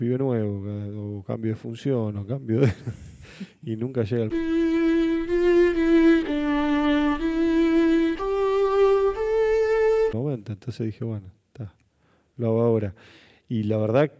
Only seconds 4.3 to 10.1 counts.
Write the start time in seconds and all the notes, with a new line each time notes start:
4.31 E4
5.28 F4
5.74 E4
6.27 D4
7.19 E4
8.18 G4
9.15 A4